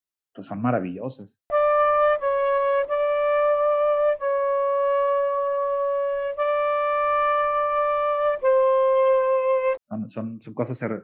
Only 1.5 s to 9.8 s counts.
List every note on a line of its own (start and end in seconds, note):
1.50 2.17 D5
2.18 2.85 C#5
2.87 4.17 D5
4.17 6.36 C#5
6.36 8.38 D5
8.41 9.76 C5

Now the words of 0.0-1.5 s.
pues son maravillosas.